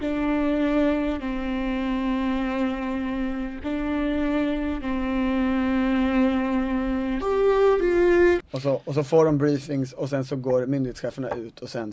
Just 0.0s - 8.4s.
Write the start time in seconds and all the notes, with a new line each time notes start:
0.00 D4
1.19 C4
3.63 D4
4.81 C4
7.20 G4
7.80 F4